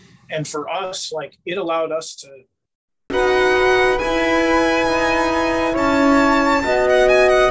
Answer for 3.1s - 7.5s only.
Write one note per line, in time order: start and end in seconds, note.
3.10 3.99 D#4
3.10 3.98 F#4
3.10 5.73 B4
3.10 3.98 F#5
3.98 6.63 E4
3.98 4.86 E4
3.98 5.75 G#5
4.86 5.74 D#4
5.73 6.63 C#4
5.73 6.61 C#5
5.73 6.87 A5
6.64 7.51 B3
6.64 7.51 F#4
6.64 7.51 D#5
6.89 7.08 F#5
7.08 7.28 G#5
7.28 7.50 F#5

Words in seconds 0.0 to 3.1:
And for us, like it allowed us to